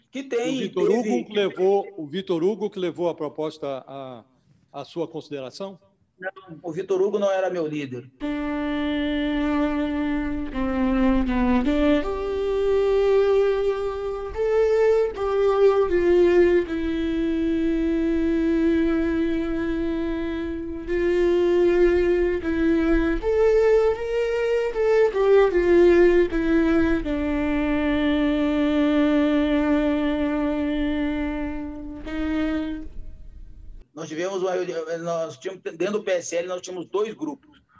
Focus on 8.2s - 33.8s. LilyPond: \new Staff \with { instrumentName = "viola" } { \time 4/4 \tempo 4 = 78 d'2. c'4 | b8 d'8 g'2. | a'4 g'4 f'4 e'4~ | e'1~ |
e'8 f'2 e'4 a'8~ | a'8 ais'4 a'8 g'8 f'4 e'8~ | e'8 d'2.~ d'8~ | d'2. dis'4 | }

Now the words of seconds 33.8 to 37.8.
Nós tivemos uma, nós tínhamos dentro do PSL nós tínhamos dois grupos.